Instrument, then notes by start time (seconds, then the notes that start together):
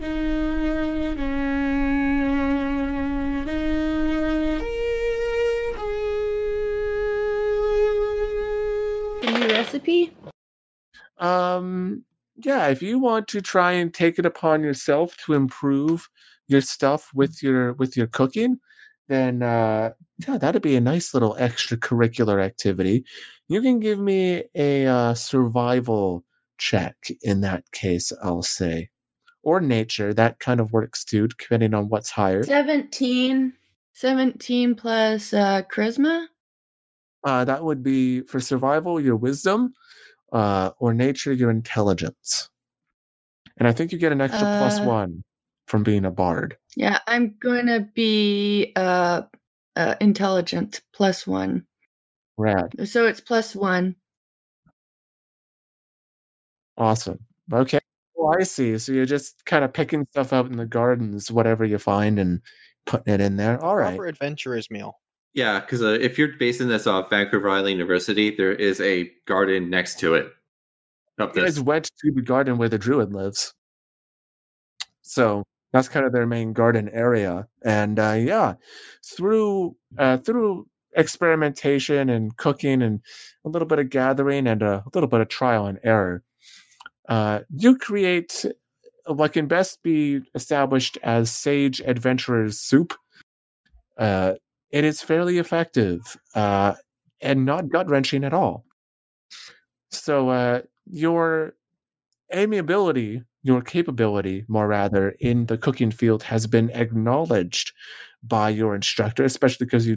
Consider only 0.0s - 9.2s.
viola
0.00 D#4
1.16 C#4
3.46 D#4
4.59 A#4
5.76 G#4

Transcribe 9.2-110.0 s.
a new recipe? Um, yeah, if you want to try and take it upon yourself to improve your stuff with your with your cooking, then uh, yeah, that'd be a nice little extracurricular activity. You can give me a uh, survival check in that case. I'll say, or nature. That kind of works too, depending on what's higher. 17. 17 plus uh, charisma. Uh, that would be for survival, your wisdom, uh, or nature, your intelligence. And I think you get an extra Uh, one from being a bard. Yeah, I'm going to be uh, uh, intelligent plus one. Rad. So it's plus one. Awesome. Okay. Well, I see. So you're just kind of picking stuff out in the gardens, whatever you find, and putting it in there. All right. Proper adventurer's meal. Yeah, because uh, if you're basing this off Vancouver Island University, there is a garden next to it. Up You guys went to the garden where the druid lives. So that's kind of their main garden area. And uh, yeah, through uh, through experimentation and cooking and a little bit of gathering and a little bit of trial and error, uh, you create what can best be established as sage adventurer's soup. Uh, it is fairly effective uh, and not gut wrenching at all. So uh, your amiability, your capability, more rather, in the cooking field has been acknowledged by your instructor, especially because you